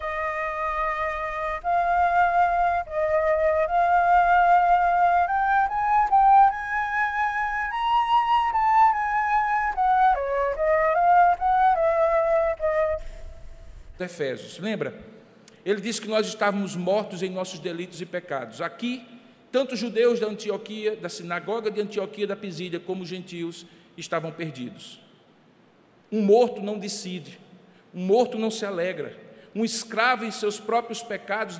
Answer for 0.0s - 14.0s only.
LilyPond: \new Staff \with { instrumentName = "flute" } { \time 4/4 \tempo 4 = 148 dis''1 | f''2. dis''4~ | dis''4 f''2.~ | f''4 g''4 gis''4 g''4 |
gis''2. ais''4~ | ais''4 a''4 gis''2 | fis''4 cis''4 dis''4 f''4 | fis''4 e''2 dis''4 | }